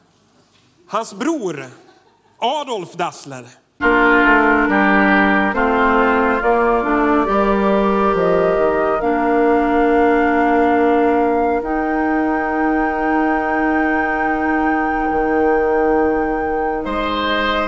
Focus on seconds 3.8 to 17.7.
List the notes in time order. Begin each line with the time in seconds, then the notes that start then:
3.80 A#3 D4 F4 A#4
4.24 A3
4.68 G3 G4
5.53 A3 C4 F4 C5
6.41 A#3 D5
6.82 A3 D4
7.25 G3 G4 A#4
8.14 F3 D#5
8.57 D#3
9.00 A#3 D4 F5
11.61 D#4 G5
15.10 D#3
16.84 G#3 C5 D#5